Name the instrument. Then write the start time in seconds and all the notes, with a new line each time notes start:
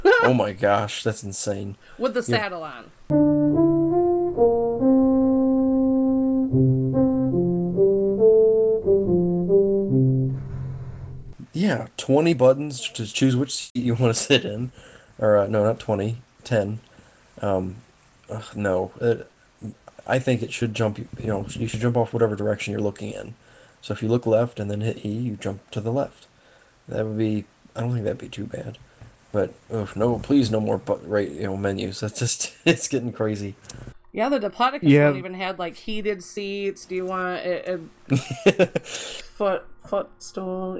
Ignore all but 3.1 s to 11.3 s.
tuba
3.10 D4
3.54 E4
3.91 F4
4.37 A#3
4.79 C4
6.52 C3
6.93 C4
7.31 F3
7.75 G3
8.17 A3
8.85 G3
9.06 F3
9.48 G3
9.89 C3